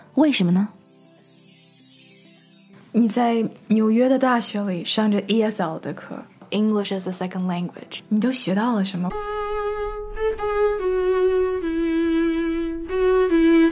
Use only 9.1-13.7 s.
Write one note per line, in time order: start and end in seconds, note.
9.10 10.15 G#4
10.16 10.37 A4
10.38 10.79 G#4
10.79 11.61 F#4
11.61 12.87 E4
12.89 13.29 F#4
13.29 13.71 E4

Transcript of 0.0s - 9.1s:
为什么呢？你在纽约的大学里上着 ESL 的课，English as a Second Language，你都学到了什么？